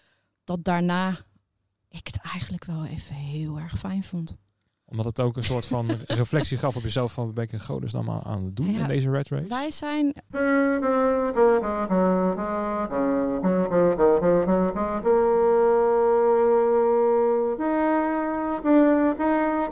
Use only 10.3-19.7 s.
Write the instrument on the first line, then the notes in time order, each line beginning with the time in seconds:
bassoon
10.33 C#4
10.81 C4
11.35 A#3
11.61 G#3
11.89 F#3
12.36 G#3
12.89 C#3
13.42 F#3
13.69 F3
13.96 D#3
14.20 F3
14.45 F#3
14.74 G#3
15.03 A#3
17.57 D#4
18.63 D4
19.18 D#4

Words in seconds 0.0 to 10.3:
dat daarna ik het eigenlijk wel even heel erg fijn vond omdat het ook een soort van reflectie gaf op jezelf van ben ik in godesnaam aan, aan het doen ja, in deze red race? Wij zijn,